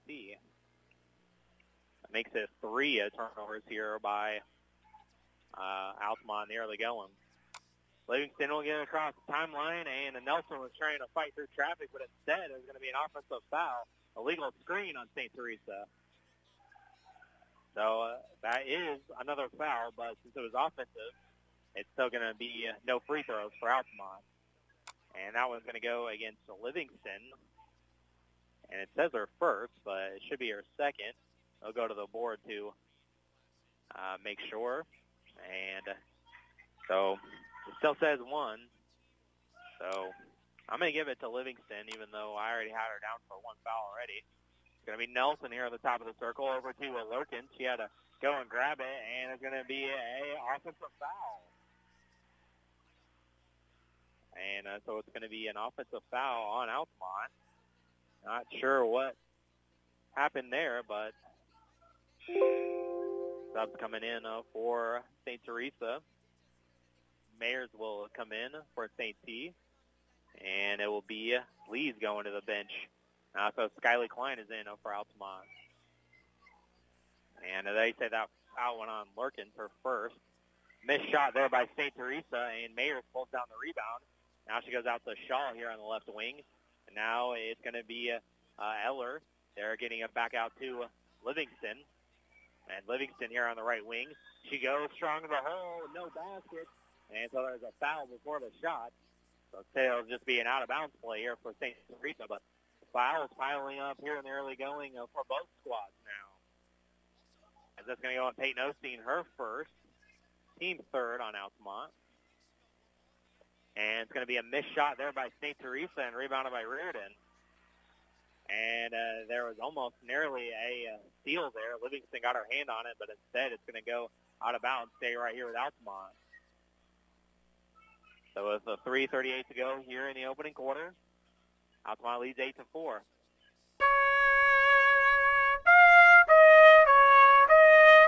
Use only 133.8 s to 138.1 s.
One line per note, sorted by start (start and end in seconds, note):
133.80 135.61 C#5
135.65 136.26 F5
136.27 136.86 D#5
136.86 137.47 C#5
137.48 138.07 D#5